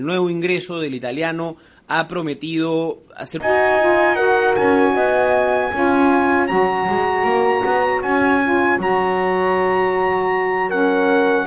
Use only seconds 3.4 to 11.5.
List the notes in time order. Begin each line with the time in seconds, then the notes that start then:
3.40 D#4 F#4 D#5 G#5
3.80 F4
4.15 F#4 A#4 F#5
4.55 C#4 G#5
4.93 B3 D#5
5.70 C#4 F4 C#5
6.47 F#3 F#4 A#5
6.88 G#3
7.24 A#3
7.65 B3
8.02 C#4 G#5
8.43 F4
8.76 F#3 F#4 A#5
10.69 C#4 A#4 F#5